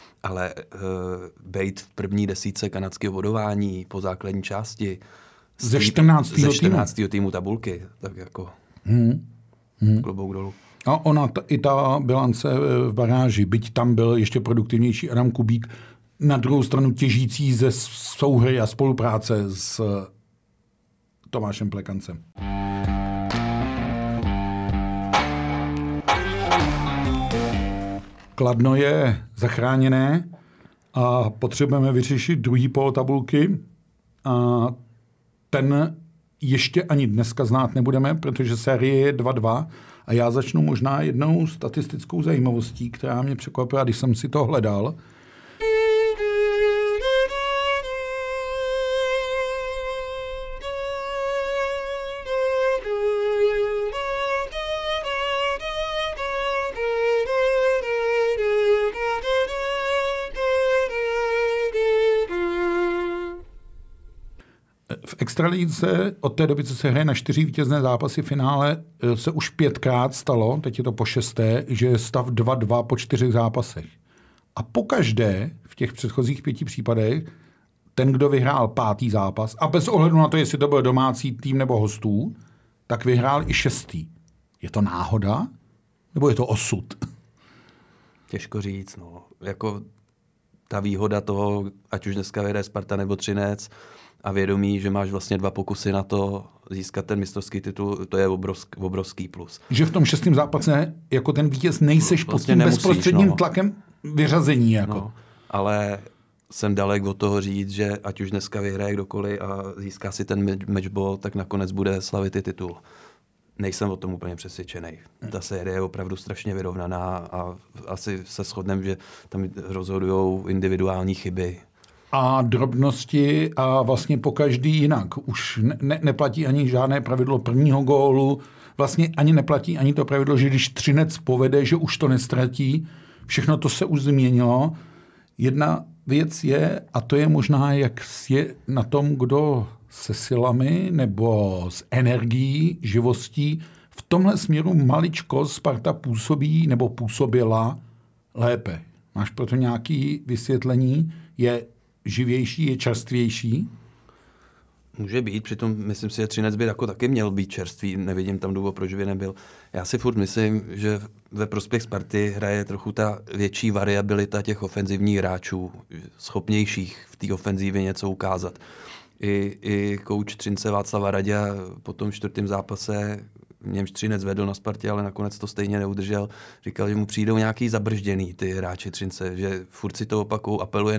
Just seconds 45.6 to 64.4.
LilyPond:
\new Staff \with { instrumentName = "violin" } { \time 4/4 \tempo 4 = 108 a'4 gis'4. c''8 cis''4 | c''1~ | c''4 cis''2. | c''4 gis'2 cis''4 |
dis''4 cis''4 dis''4 cis''4 | ais'4 c''4 ais'4 gis'4 | ais'8 c''8 cis''4. c''4 ais'8~ | ais'4 a'4 f'2 | }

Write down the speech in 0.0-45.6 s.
ale uh, bejt v první desíce kanadského vodování po základní části ze 14. Ze 14. týmu. týmu tabulky, tak jako hmm. Hmm. klobouk dolů. A ona, t- i ta bilance eh, v baráži, byť tam byl ještě produktivnější Adam Kubík, na druhou stranu těžící ze souhry a spolupráce s Tomášem Plekancem. Kladno je zachráněné a potřebujeme vyřešit druhý pol tabulky. A ten ještě ani dneska znát nebudeme, protože série je 2-2 a já začnu možná jednou statistickou zajímavostí, která mě překvapila, když jsem si to hledal.